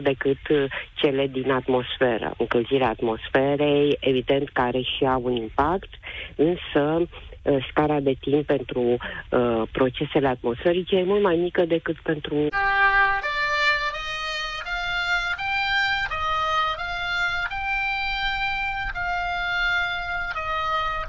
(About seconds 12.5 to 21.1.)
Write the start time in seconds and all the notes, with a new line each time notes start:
12.52 G4
13.22 D5
13.93 D#5
14.65 F5
15.37 G5
16.10 D#5
16.77 F5
17.49 G5
18.94 F5
20.34 D#5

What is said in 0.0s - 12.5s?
decât uh, cele din atmosferă. Încălzirea atmosferei, evident, care și au un impact, însă Uh, scara de timp pentru uh, procesele atmosferice e mult mai mică decât pentru